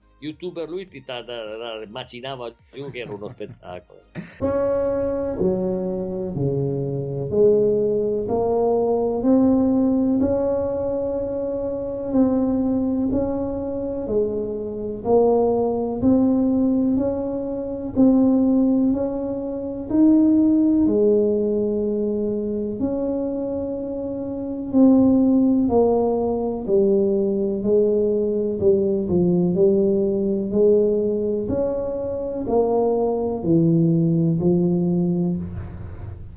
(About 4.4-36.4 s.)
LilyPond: \new Staff \with { instrumentName = "tuba" } { \time 4/4 \tempo 4 = 62 cis'4 fis4 cis4 gis4 | ais4 c'4 cis'2 | c'4 cis'4 gis4 ais4 | c'4 cis'4 c'4 cis'4 |
dis'4 gis2 cis'4~ | cis'4 c'4 ais4 g4 | gis4 g8 f8 g4 gis4 | cis'4 ais4 e4 f4 | }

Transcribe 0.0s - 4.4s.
youtuber lui ti ta, da, da, macinava giù che era uno spettacolo.